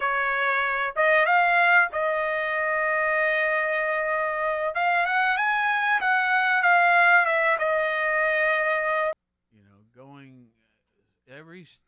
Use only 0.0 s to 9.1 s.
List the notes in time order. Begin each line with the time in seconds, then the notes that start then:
0.00 C#5
0.96 D#5
1.25 F5
1.92 D#5
4.74 F5
5.06 F#5
5.37 G#5
6.00 F#5
6.62 F5
7.25 E5
7.58 D#5